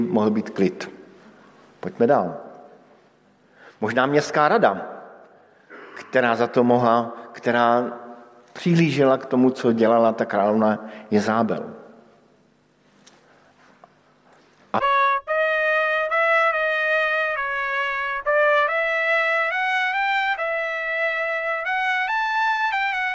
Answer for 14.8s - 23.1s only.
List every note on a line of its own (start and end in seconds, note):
14.80 15.22 C#5
15.27 16.10 D#5
16.10 16.52 E5
16.52 17.36 D#5
17.36 18.21 C#5
18.25 18.68 D5
18.68 19.51 E5
19.51 19.93 F#5
19.93 20.36 G5
20.37 21.65 E5
21.65 22.08 F#5
22.08 22.72 A5
22.72 22.93 G5
22.93 23.14 F#5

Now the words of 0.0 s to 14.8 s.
mohl být klid. Pojďme dál. Možná městská rada, která za to mohla, která přihlížela k tomu, co dělala ta královna Jezábel. A